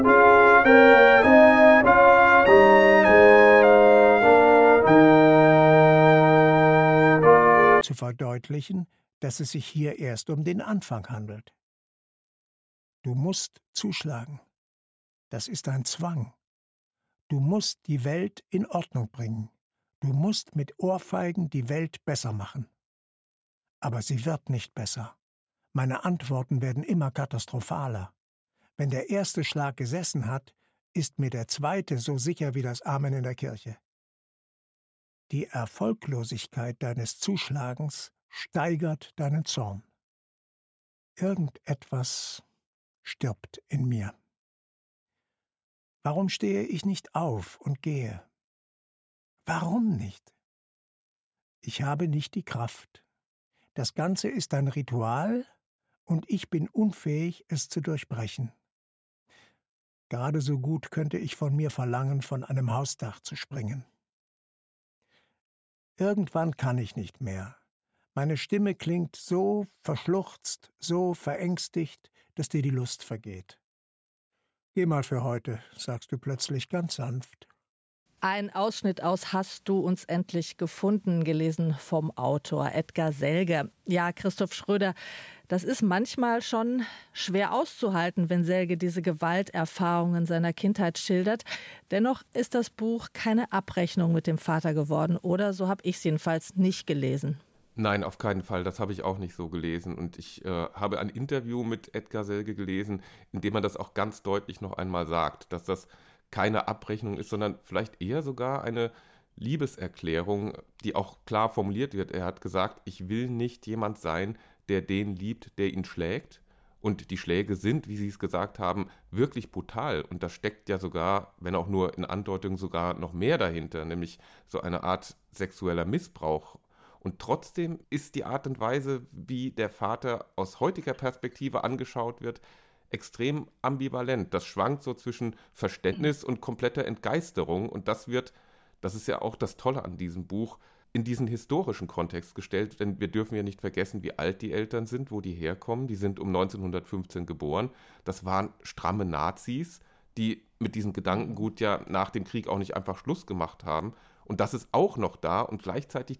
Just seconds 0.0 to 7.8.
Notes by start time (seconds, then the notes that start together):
0.00 C#4 F4 G#4
0.07 F5
0.62 C4 A#4 C#5 G5
0.92 A#3
1.22 C4 D#4 D#5 G#5
1.81 C#4 F4 C#5 F5
2.45 G3 D#4 A#5
3.03 G#3 C5 G#5
3.63 F5
4.21 A#3 D4 A#4
4.81 D#3 D#4 G5
7.21 A#3 F4 D5
7.54 G#4